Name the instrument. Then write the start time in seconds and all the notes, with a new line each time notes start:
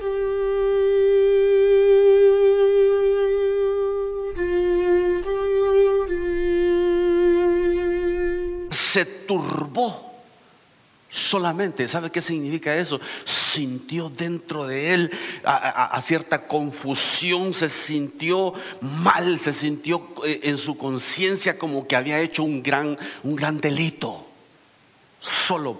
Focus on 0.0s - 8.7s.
viola
0.00 G4
4.35 F4
5.24 G4
6.07 F4